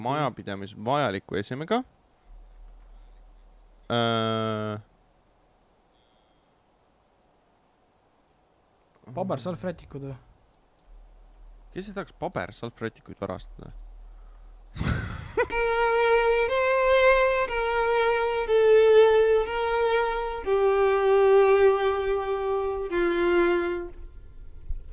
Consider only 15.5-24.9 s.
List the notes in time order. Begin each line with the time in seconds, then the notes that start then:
15.50 A#4
16.48 C5
17.47 A#4
18.46 A4
19.45 A#4
20.43 G4
22.89 F4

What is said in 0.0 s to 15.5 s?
majapidamis vajaliku esemega äh,. Pabersalvrätikud või? kes ei tahaks pabersalvrätikuid varastada?